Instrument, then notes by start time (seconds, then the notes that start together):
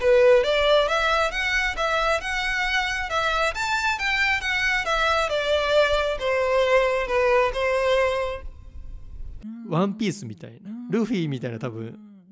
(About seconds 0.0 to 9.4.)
violin
0.00 B4
0.43 D5
0.88 E5
1.31 F#5
1.76 E5
2.20 F#5
3.09 E5
3.54 A5
3.98 G5
4.41 F#5
4.85 E5
5.29 D5
6.19 C5
7.07 B4
7.53 C5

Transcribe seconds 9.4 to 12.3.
ワンピースみたいなルフィみたいな多分